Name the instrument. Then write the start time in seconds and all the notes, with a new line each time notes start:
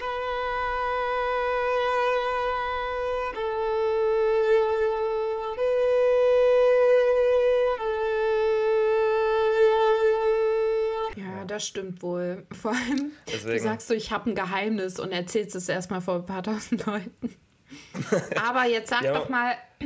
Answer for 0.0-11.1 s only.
violin
0.00 B4
3.34 A4
5.57 B4
7.77 A4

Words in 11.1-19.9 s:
Ja, das stimmt wohl. Vor allem, du Deswegen. sagst so, ich habe ein Geheimnis und erzählst es erstmal vor ein paar tausend Leuten. Aber jetzt sag Ja, doch mal,